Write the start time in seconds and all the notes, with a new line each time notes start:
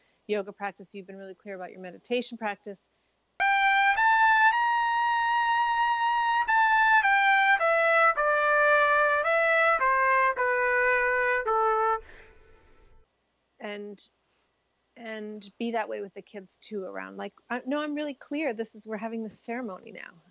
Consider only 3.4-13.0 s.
3.40 G5
3.96 A5
4.52 A#5
6.47 A5
7.03 G5
7.59 E5
8.16 D5
9.24 E5
9.79 C5
10.37 B4
11.45 A4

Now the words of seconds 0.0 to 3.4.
yoga practice. You've been really clear about your meditation practice.